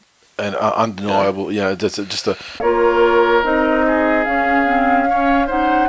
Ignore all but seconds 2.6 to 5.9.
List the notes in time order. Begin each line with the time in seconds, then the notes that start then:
2.60 A#3 F4 A#4 C#5
3.43 C4 D#4 D#5
3.87 G#4
4.24 C#4 F5
4.65 C4
5.08 C#4 C#5
5.46 D#4 C5 F#5